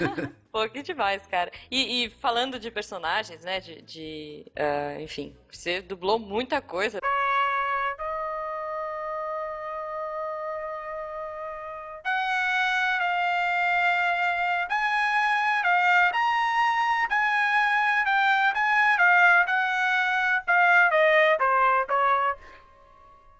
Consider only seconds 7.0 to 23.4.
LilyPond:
\new Staff \with { instrumentName = "trumpet" } { \time 4/4 \tempo 4 = 125 cis''2 dis''2~ | dis''1~ | dis''2~ dis''8 fis''4.~ | fis''8 f''2.~ f''8 |
gis''2 f''4 ais''4~ | ais''4 gis''2 g''4 | gis''4 f''4 fis''2 | f''4 dis''4 c''4 cis''4 | }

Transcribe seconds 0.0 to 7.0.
Pô, que demais, cara. E, e falando de personagens, né? De. de uh, enfim, você dublou muita coisa.